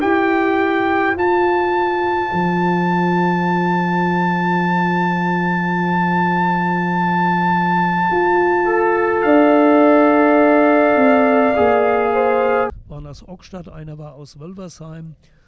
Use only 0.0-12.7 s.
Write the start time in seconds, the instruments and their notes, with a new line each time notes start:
0.00 tuba E4, trombone G4, horn C5, trumpet G5
1.15 tuba F4, trombone F4, trumpet A5
2.32 tuba F3
8.11 tuba F4
8.65 trombone A4
9.21 tuba D4, horn D5, trumpet F5
10.95 tuba C4
11.56 tuba A#3, trombone G#4
12.13 horn C5